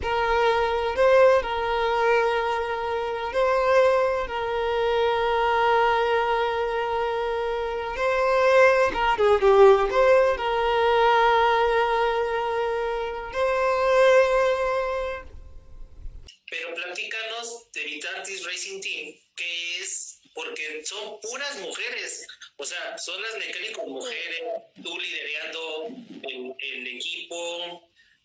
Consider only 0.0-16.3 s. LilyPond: \new Staff \with { instrumentName = "violin" } { \time 4/4 \tempo 4 = 126 ais'2 c''4 ais'4~ | ais'2. c''4~ | c''4 ais'2.~ | ais'1~ |
ais'8. c''2 ais'8 gis'8 g'16~ | g'8. c''4 ais'2~ ais'16~ | ais'1 | c''1 | }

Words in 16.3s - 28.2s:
Pero platícanos de Vitatis Racing Team, que es porque son puras mujeres, o sea, son las mecánicos mujeres, tú liderando el, el equipo,